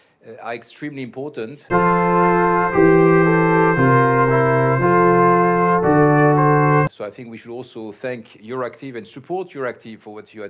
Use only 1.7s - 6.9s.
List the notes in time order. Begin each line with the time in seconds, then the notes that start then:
1.70 F3 F4 A4 C5
2.72 E3 G4
3.24 A4
3.76 C3 F4 A#4
4.30 E4
4.78 F3 F4 A4
5.82 D3 F#4 D5
6.37 C5